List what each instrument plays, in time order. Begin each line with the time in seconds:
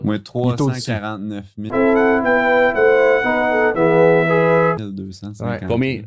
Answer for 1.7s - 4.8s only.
1.70 tuba C4, trombone E4, horn A4, trumpet E5
1.95 trumpet F#5
2.22 tuba B3, horn B4, trumpet G5
2.74 tuba A3, horn C5, trumpet F#5
3.22 tuba B3, trombone D#4, horn B4
3.50 horn A4
3.74 tuba E3, trombone B3, horn G#4, trumpet E5
4.25 trombone G#4, horn B4